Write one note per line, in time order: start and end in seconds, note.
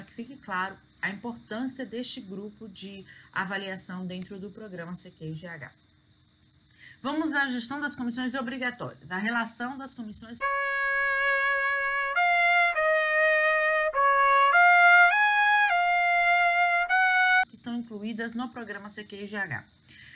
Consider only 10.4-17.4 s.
10.40 12.15 C#5
12.15 12.74 F5
12.74 13.92 D#5
13.93 14.52 C#5
14.52 15.10 F5
15.10 15.69 G#5
15.69 16.87 F5
16.88 17.43 F#5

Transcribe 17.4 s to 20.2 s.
que estão incluídas no programa CQIGH.